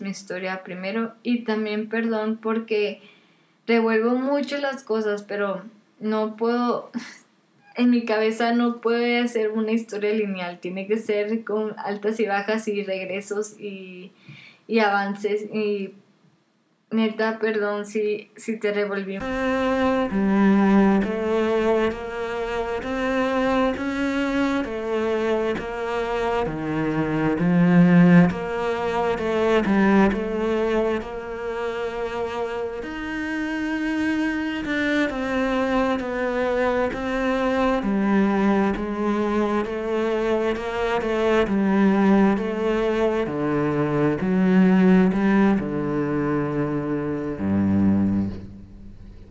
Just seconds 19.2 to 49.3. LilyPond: \new Staff \with { instrumentName = "cello" } { \time 4/4 \tempo 4 = 66 c'4 g4 a4 ais4 | c'4 cis'4 a4 ais4 | dis4 f4 ais4 a8 g8 | a4 ais2 dis'4~ |
dis'4 d'8 c'4 b4 c'8~ | c'8 g4 gis4 a4 ais8 | a8 g4 a4 d4 fis8~ | fis8 g8 d2 g,4 | }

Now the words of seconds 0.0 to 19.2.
mi historia primero y también perdón porque revuelvo mucho las cosas, pero no puedo, en mi cabeza no puede ser una historia lineal, tiene que ser con altas y bajas y regresos y, y avances y neta, perdón si, si te revolví